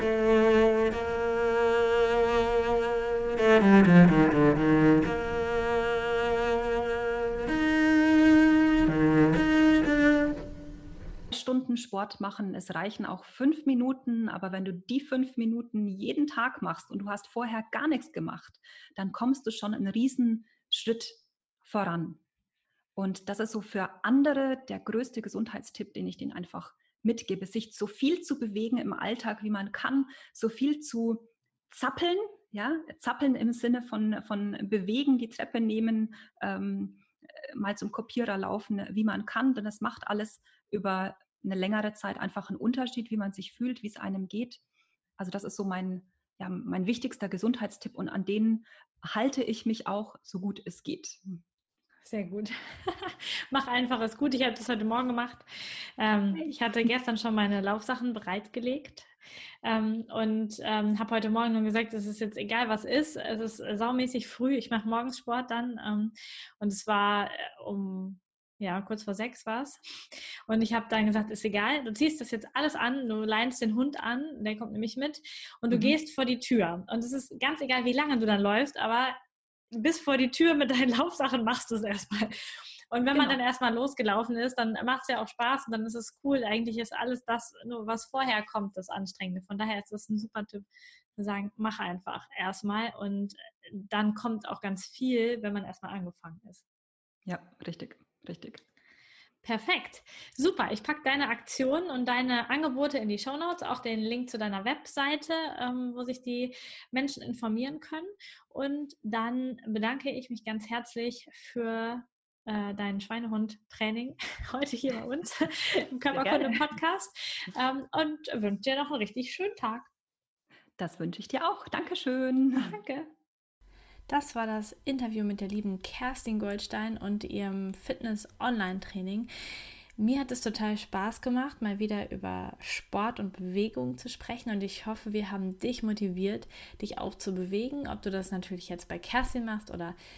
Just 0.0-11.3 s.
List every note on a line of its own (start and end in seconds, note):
0.00 0.91 A3
0.91 3.37 A#3
3.37 3.61 A3
3.61 3.85 G3
3.85 4.08 F3
4.08 4.32 D#3
4.32 4.55 D3
4.55 5.02 D#3
5.05 7.47 A#3
7.47 8.87 D#4
8.87 9.34 D#3
9.36 9.83 D#4
9.85 10.32 D4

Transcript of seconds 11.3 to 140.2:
Stunden Sport machen, es reichen auch fünf Minuten, aber wenn du die fünf Minuten jeden Tag machst und du hast vorher gar nichts gemacht, dann kommst du schon einen riesen Schritt voran. Und das ist so für andere der größte Gesundheitstipp, den ich denen einfach mitgebe, sich so viel zu bewegen im Alltag, wie man kann, so viel zu zappeln, ja, zappeln im Sinne von, von bewegen, die Treppe nehmen, ähm, mal zum Kopierer laufen, wie man kann, denn das macht alles über eine längere Zeit einfach einen Unterschied, wie man sich fühlt, wie es einem geht. Also das ist so mein, ja, mein wichtigster Gesundheitstipp und an denen halte ich mich auch so gut es geht. Sehr gut. Mach einfach es gut. Ich habe das heute Morgen gemacht. Ähm, ich hatte gestern schon meine Laufsachen bereitgelegt ähm, und ähm, habe heute Morgen nur gesagt, es ist jetzt egal, was ist. Es ist saumäßig früh. Ich mache morgens Sport dann ähm, und es war äh, um ja, kurz vor sechs war's. Und ich habe dann gesagt, ist egal, du ziehst das jetzt alles an, du leinst den Hund an, der kommt nämlich mit, und du mhm. gehst vor die Tür. Und es ist ganz egal, wie lange du dann läufst, aber bis vor die Tür mit deinen Laufsachen machst du es erstmal. Und wenn genau. man dann erstmal losgelaufen ist, dann macht es ja auch Spaß und dann ist es cool. Eigentlich ist alles das, nur was vorher kommt, das Anstrengende. Von daher ist das ein super Tipp, zu sagen, mach einfach erstmal und dann kommt auch ganz viel, wenn man erstmal angefangen ist. Ja, richtig, richtig. Perfekt. Super. Ich packe deine Aktionen und deine Angebote in die Show Notes, auch den Link zu deiner Webseite, ähm, wo sich die Menschen informieren können. Und dann bedanke ich mich ganz herzlich für äh, dein Schweinehund-Training heute hier bei uns im Körperkunde-Podcast ähm, und wünsche dir noch einen richtig schönen Tag. Das wünsche ich dir auch. Dankeschön. Danke. Das war das Interview mit der lieben Kerstin Goldstein und ihrem Fitness-Online-Training. Mir hat es total Spaß gemacht, mal wieder über Sport und Bewegung zu sprechen und ich hoffe, wir haben dich motiviert, dich auch zu bewegen. Ob du das natürlich jetzt bei Kerstin machst oder